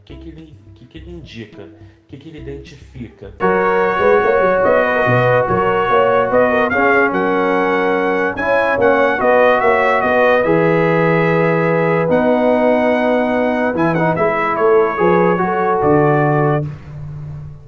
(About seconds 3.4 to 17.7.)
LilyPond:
<<
  \new Staff \with { instrumentName = "trumpet" } { \time 4/4 \tempo 4 = 145 cis''2. dis''4~ | dis''4 cis''2 dis''4 | f''4 fis''2. | gis''4 fis''4 dis''4 e''4 |
dis''4 e''2.~ | e''4 fis''2.~ | fis''4 gis''8 fis''8 e''4 cis''4~ | cis''2 d''2 | }
  \new Staff \with { instrumentName = "horn" } { \time 4/4 ais'4. b'8 cis''4. b'16 ais'16 | b'4 ais'4 cis''4 b'8 ais'8 | gis'4 ais'2. | cis''2 b'4 cis''4 |
b'1~ | b'1~ | b'2. a'4 | b'4 a'2. | }
  \new Staff \with { instrumentName = "trombone" } { \time 4/4 fis'1~ | fis'1 | cis'1 | e'4 cis'4 fis'2~ |
fis'4 gis'2.~ | gis'4 dis'2.~ | dis'4 e'8 dis'8 e'2 | gis'4 fis'2. | }
  \new Staff \with { instrumentName = "tuba" } { \time 4/4 fis4. gis8 ais8 fis8 b4 | b,4 fis4 ais4 b4 | cis'4 fis2. | cis'4 ais4 b4 ais4 |
b4 e2.~ | e4 b2.~ | b4 e4 gis4 a4 | f4 fis4 d2 | }
>>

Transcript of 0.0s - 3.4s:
O que, que, ele, que, que ele indica, o que, que ele identifica,